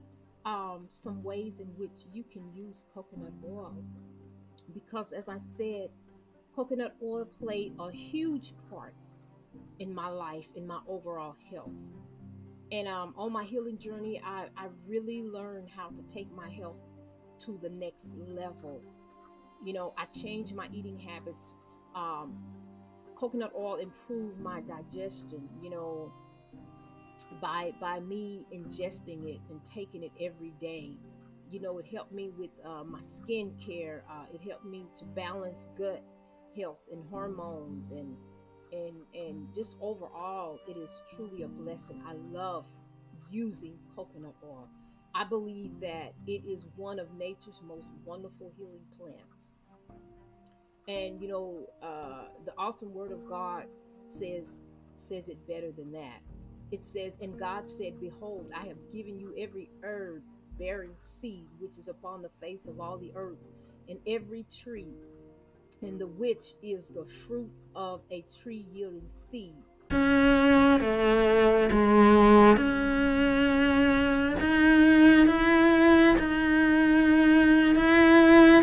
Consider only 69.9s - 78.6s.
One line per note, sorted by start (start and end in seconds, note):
69.90 70.80 C#4
70.80 71.70 A3
71.71 72.56 G#3
72.56 74.35 C#4
74.40 75.26 D#4
75.26 76.16 E4
76.18 77.75 D#4
77.75 78.62 E4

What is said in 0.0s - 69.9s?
um, some ways in which you can use coconut oil. Because, as I said, coconut oil played a huge part in my life, in my overall health. And um, on my healing journey, I, I really learned how to take my health to the next level. You know, I changed my eating habits. Um, coconut oil improved my digestion. You know, by by me ingesting it and taking it every day. You know, it helped me with uh, my skin care. Uh, it helped me to balance gut health and hormones and and and just overall, it is truly a blessing. I love using coconut oil. I believe that it is one of nature's most wonderful healing plants. And you know, uh, the awesome word of God says says it better than that. It says, "And God said, Behold, I have given you every herb bearing seed which is upon the face of all the earth, and every tree, and the which is the fruit of a tree yielding seed.